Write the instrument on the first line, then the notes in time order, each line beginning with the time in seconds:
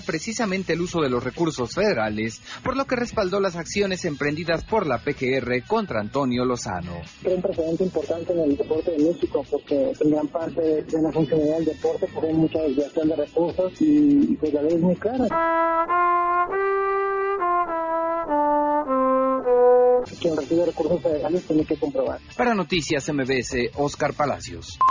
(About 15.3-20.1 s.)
trombone
15.30 E4
15.88 F4
16.51 G4
17.39 F4
17.67 E4
18.27 D4
18.85 C4
19.42 B3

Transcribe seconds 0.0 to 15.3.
precisamente el uso de los recursos federales por lo que respaldó las acciones emprendidas por la PGR contra Antonio Lozano. Fue un precedente importante en el deporte de México porque en gran parte de la funcionalidad del deporte hay mucha desviación de recursos y pues la ley es muy clara,